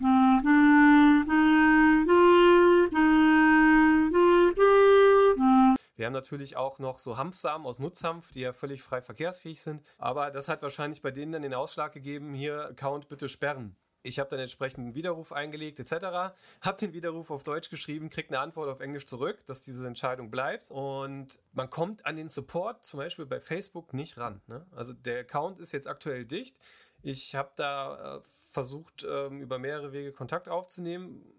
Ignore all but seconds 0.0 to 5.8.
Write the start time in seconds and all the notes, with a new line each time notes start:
0.00 C4
0.42 D4
1.26 D#4
2.05 F4
2.91 D#4
4.10 F4
4.56 G4
5.35 C4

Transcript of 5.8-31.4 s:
Wir haben natürlich auch noch so Hanfsamen aus Nutzhanf, die ja völlig frei verkehrsfähig sind. Aber das hat wahrscheinlich bei denen dann den Ausschlag gegeben, hier Account bitte sperren. Ich habe dann entsprechend einen Widerruf eingelegt etc. Habe den Widerruf auf Deutsch geschrieben, kriegt eine Antwort auf Englisch zurück, dass diese Entscheidung bleibt. Und man kommt an den Support zum Beispiel bei Facebook nicht ran. Ne? Also der Account ist jetzt aktuell dicht. Ich habe da äh, versucht, ähm, über mehrere Wege Kontakt aufzunehmen.